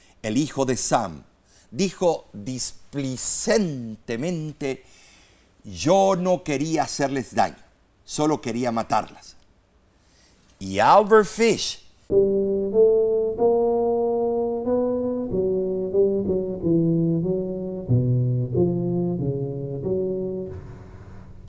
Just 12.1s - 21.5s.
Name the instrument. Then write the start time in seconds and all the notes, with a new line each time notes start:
tuba
12.10 G3
12.72 A3
13.38 A#3
14.65 B3
15.31 F#3
15.92 G3
16.27 F#3
16.62 E3
17.23 F#3
17.88 B2
18.55 F3
19.19 C#3
19.83 F#3